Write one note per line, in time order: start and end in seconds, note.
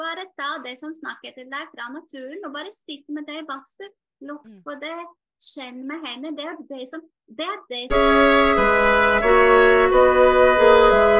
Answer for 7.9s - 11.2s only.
7.90 8.57 C#4
7.90 9.23 G#4
7.90 8.56 C#5
7.90 9.91 E5
8.56 9.22 G#3
8.56 9.21 B4
9.21 9.89 A#3
9.21 10.56 F#4
9.21 9.87 C#5
9.90 10.58 B3
9.90 11.20 B4
9.90 10.90 D#5
10.56 10.91 A#3
10.56 11.20 G#4
10.90 11.20 G#3
10.90 11.20 E5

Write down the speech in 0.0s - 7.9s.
bare ta det som snakker til deg fra naturen, og bare sitte med det i badstue. Lukt Mm. på det, kjenn med hendene. Det er det som, det er, det